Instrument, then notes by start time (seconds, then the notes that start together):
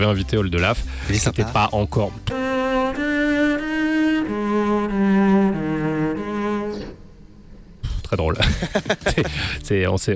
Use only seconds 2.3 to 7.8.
cello
2.30 C4
2.95 D4
3.59 D#4
4.27 G#3
4.89 G3
5.53 D#3
6.15 G#3